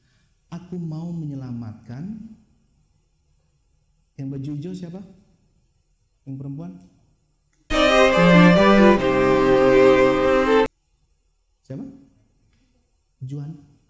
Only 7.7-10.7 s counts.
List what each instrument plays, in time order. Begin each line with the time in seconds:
7.70 cello C4, viola D#4, violin D5 D#5
7.88 viola G4, violin C5
8.11 cello F3, viola G#4, violin D5
8.32 viola D4
8.55 cello G3, viola G4, violin B4
8.78 viola F4
8.96 cello C3, viola D#4, violin G4 C5
10.23 cello C4
10.45 violin A4